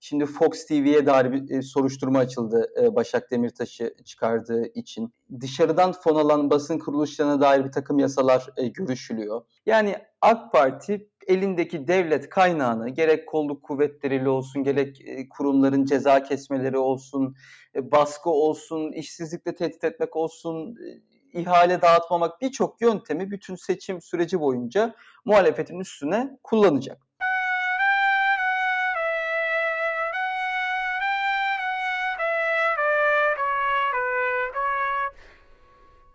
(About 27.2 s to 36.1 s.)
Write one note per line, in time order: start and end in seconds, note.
27.20 27.78 F#5
27.78 28.37 G5
28.37 28.95 F#5
28.95 30.12 E5
30.12 31.00 F#5
31.00 31.58 G5
31.58 32.17 F#5
32.18 32.76 E5
32.76 33.35 D5
33.36 33.92 C#5
33.92 34.51 B4
34.53 35.12 C#5